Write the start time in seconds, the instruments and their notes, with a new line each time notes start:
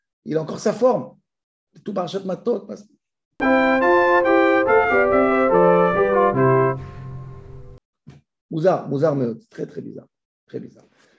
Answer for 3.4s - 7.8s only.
3.40 tuba C4, trombone E4, horn C5, trumpet G5
3.80 trombone F4, tuba F4, trumpet A5
4.24 tuba E4, trombone G4, trumpet G5
4.65 tuba A3, trombone A4, trumpet F5
4.89 tuba B3, trombone G4, horn D5
5.11 tuba C4, trumpet E5
5.29 horn C5
5.49 tuba F3, trombone A4, trumpet D5
5.94 tuba G3, trombone G4, horn B4
6.13 trombone F4
6.33 tuba C3, trombone E4, horn G4, trumpet C5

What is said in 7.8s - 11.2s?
Mouzar, Mouzar, mais très, très bizarre. Très bizarre.